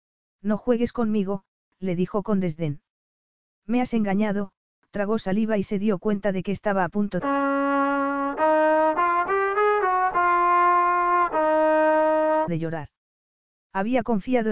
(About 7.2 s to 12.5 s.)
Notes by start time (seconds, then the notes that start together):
7.22 C#4
8.37 D#4
8.96 F4
9.27 G4
9.56 G#4
9.81 F#4
10.14 F4
11.32 D#4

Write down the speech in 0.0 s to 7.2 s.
No juegues conmigo, le dijo con desdén. Me has engañado, tragó saliva y se dio cuenta de que estaba a punto